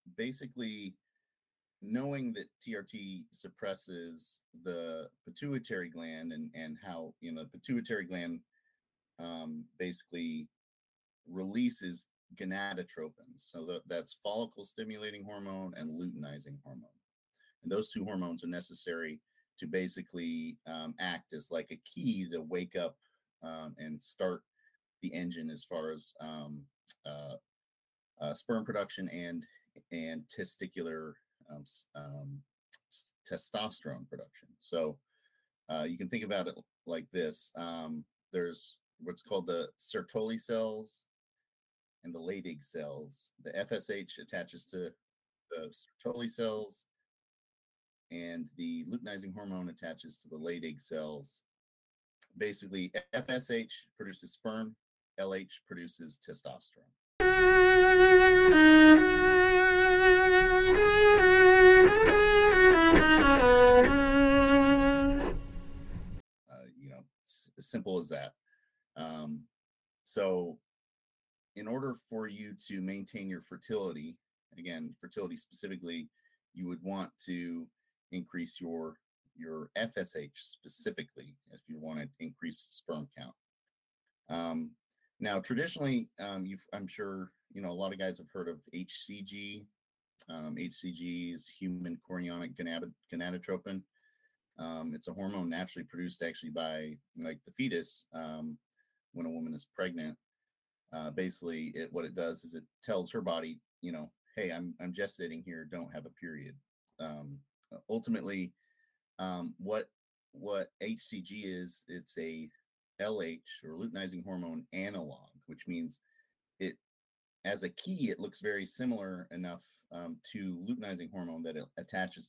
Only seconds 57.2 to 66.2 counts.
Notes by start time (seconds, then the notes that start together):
57.20 F#4
58.52 D#4
58.96 F#4
60.75 G#4
61.18 F#4
61.87 G#4
61.96 A4
62.09 G#4
62.52 F#4
62.73 E4
62.99 D#4
63.21 C#4
63.39 B3
63.86 C#4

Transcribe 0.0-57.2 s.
basically, knowing that TRT suppresses the pituitary gland and and how you know the pituitary gland um, basically releases gonadotropins. So that, that's follicle stimulating hormone and luteinizing hormone. And those two hormones are necessary to basically um, act as like a key to wake up um, and start the engine as far as um, uh, uh, sperm production and and testicular um, um, testosterone production. So uh, you can think about it like this: um, there's what's called the Sertoli cells and the Leydig cells. The FSH attaches to the Sertoli cells, and the luteinizing hormone attaches to the Leydig cells. Basically, FSH produces sperm, LH produces testosterone.